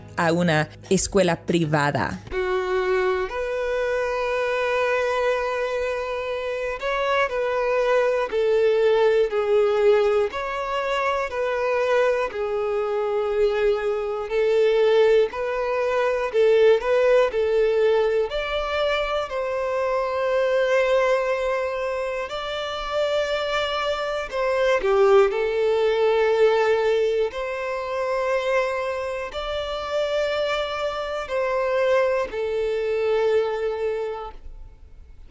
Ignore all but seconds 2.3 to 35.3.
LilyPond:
\new Staff \with { instrumentName = "violin" } { \time 4/4 \tempo 4 = 60 fis'4 b'2.~ | b'8 cis''8 b'4 a'4 gis'4 | cis''4 b'4 gis'2 | a'4 b'4 a'8 b'8 a'4 |
d''4 c''2. | d''2 c''8 g'8 a'4~ | a'4 c''2 d''4~ | d''4 c''4 a'2 | }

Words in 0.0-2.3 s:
a una escuela privada.